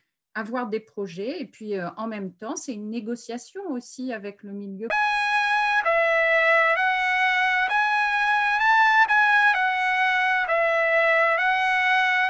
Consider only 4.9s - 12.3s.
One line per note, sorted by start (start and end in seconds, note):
4.90 5.82 G#5
5.84 6.76 E5
6.76 7.68 F#5
7.69 8.60 G#5
8.60 9.06 A5
9.08 9.54 G#5
9.54 10.46 F#5
10.48 11.37 E5
11.37 12.29 F#5